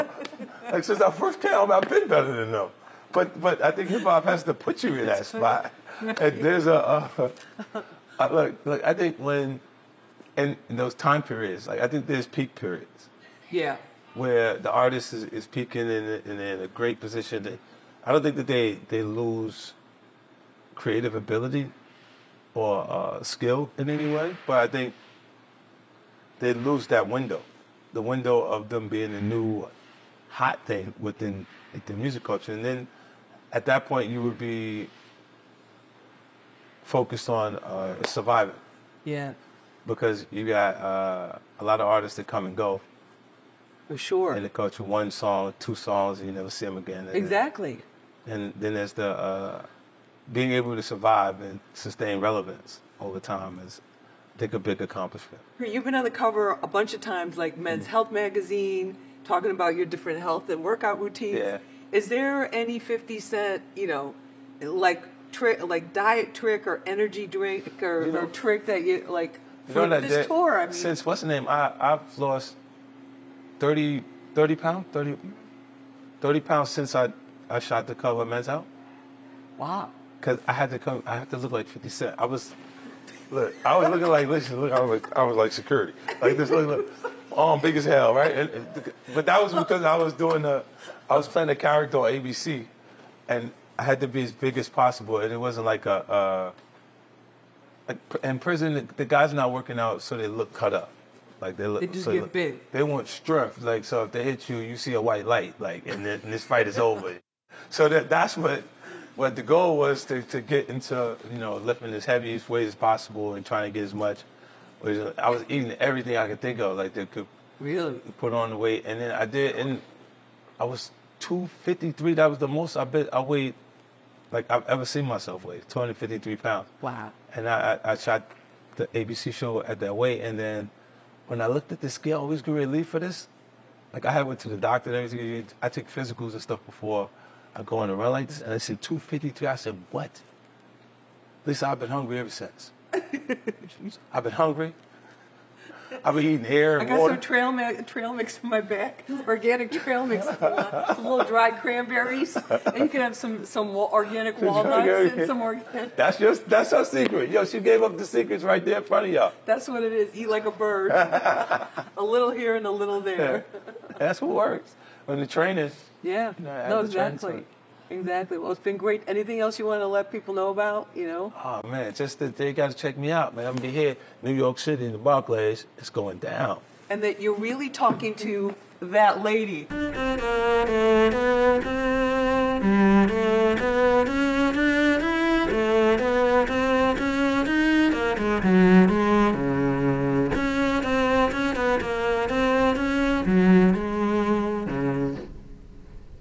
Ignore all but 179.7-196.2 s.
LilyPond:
\new Staff \with { instrumentName = "cello" } { \time 4/4 \tempo 4 = 124 d'8 c'8 ais4 a4 b4 | c'2 g4 a4 | b4 cis'4 d'4 e'4 | a4 b4 c'4 cis'4 |
dis'4 ais8 gis8 fis4 gis4 | cis2 cis'4 c'4 | cis'8 b8 ais4 c'4 cis'4 | fis4 gis2 cis4 | }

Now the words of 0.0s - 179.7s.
forever. like since I first came, I've been better than them. But but I think hip hop has to put you in that spot. And there's a uh, uh, look look. I think when in, in those time periods, like I think there's peak periods Yeah. where the artist is, is peaking and in, in a great position. They, I don't think that they they lose creative ability or uh, skill in any way, but I think they lose that window, the window of them being a new hot thing within like, the music culture, and then at that point you would be focused on uh, surviving Yeah. because you got uh, a lot of artists that come and go For sure. in the culture. One song, two songs, and you never see them again. And, exactly. And then there's the uh, being able to survive and sustain relevance over time is, I think, a big accomplishment. You've been on the cover a bunch of times, like Men's Health magazine, talking about your different health and workout routines. Yeah. Is there any 50 cent, you know, like trick, like diet trick or energy drink or, You know- or trick that you like You for know this that- tour? I mean, since what's the name? I I've lost 30, 30 pounds, 30, 30 pounds since I I shot the cover of Men's Health. wow. Cause I had to come, I had to look like Fifty Cent. I was, look, I was looking like, listen, look, I was like, I was like security, like this, look, look, arm big as hell, right? But that was because I was doing the, I was playing a character on ABC, and I had to be as big as possible, and it wasn't like a, uh, like in prison, the, the guys are not working out, so they look cut up, like they look, They just so get look- big. They want strength, like so if they hit you, you see a white light, like, and, then, and this fight is over. So that that's what what the goal was to, to get into you know lifting as heavy as weight as possible and trying to get as much. Was- I was eating everything I could think of, like that could Really? put on the weight, and then I did, and I was two fifty three. That was the most I bet I weighed like I've ever seen myself weigh, two hundred fifty three pounds. Wow. And I, I, I shot the ABC show at that weight, and then when I looked at the scale, I always get relief for this. Like I had went to the doctor and everything. I took physicals and stuff before I go on a run like this, and I said 253. I said, what? At least I've been hungry ever since. I've been hungry. I've been eating air I got water. some trail mix, trail mix in my back, organic trail mix, some little dried cranberries, and you can have some some organic walnuts and some organic. That's just that's her secret. Yo, she gave up the secrets right there in front of y'all. That's what it is. Eat like a bird. a little here and a little there. That's what works. When the trainers, Yeah. You know, no, had to train exactly. To- Exactly. Well, it's been great. Anything else you want to let people know about? You know. oh man, just that they got to check me out, man. I'm gonna be here, New York City, in the Barclays. It's going down. and that you're really talking to that lady.